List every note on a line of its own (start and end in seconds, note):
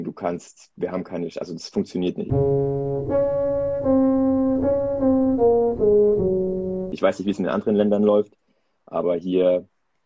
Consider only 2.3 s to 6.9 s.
2.30 3.04 C#3
3.09 3.83 C#4
3.83 4.60 C4
4.61 4.99 C#4
4.99 5.38 C4
5.38 5.76 A#3
5.79 6.17 G#3
6.17 6.92 F#3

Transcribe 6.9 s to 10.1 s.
Ich weiß nicht, wie es in den anderen Ländern läuft, aber hier